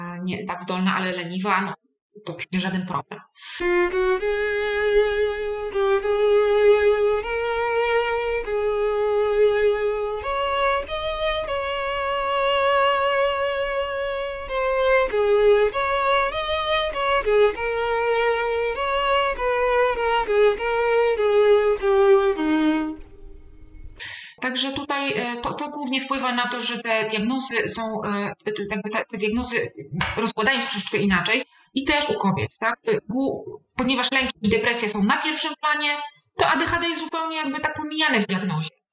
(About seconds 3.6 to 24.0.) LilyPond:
\new Staff \with { instrumentName = "violin" } { \time 4/4 \tempo 4 = 99 f'8 fis'8 gis'2~ gis'8 g'8 | gis'2 ais'2 | gis'2. cis''4 | dis''4 cis''2.~ |
cis''2 c''4 gis'4 | cis''4 dis''4 cis''8 gis'8 ais'4~ | ais'4 cis''4 b'4 ais'8 gis'8 | ais'4 gis'4 g'4 dis'4 | }